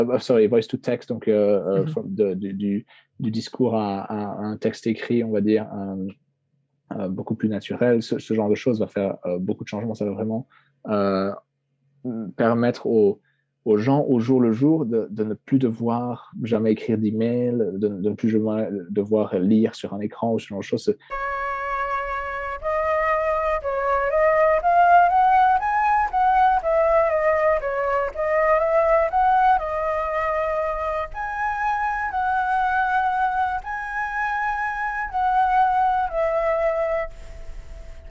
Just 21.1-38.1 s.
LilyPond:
\new Staff \with { instrumentName = "flute" } { \time 4/4 \tempo 4 = 120 cis''2. dis''4~ | dis''4 cis''4 dis''4 f''4 | fis''4 gis''4 fis''4 e''4 | dis''4 cis''4 dis''4 e''4 |
fis''4 dis''2. | gis''2 fis''2~ | fis''4 gis''2. | fis''2 e''2 | }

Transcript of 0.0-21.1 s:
sorry, voice to text, donc mm -hmm. de, de, du, du, discours à, à, un texte écrit, on va dire, beaucoup plus naturel. Ce, ce, genre de choses va faire beaucoup de changements. Ça va vraiment permettre aux gens au jour le jour de, ne plus devoir jamais écrire d'email, de, de ne plus devoir lire sur un écran ou ce genre de choses.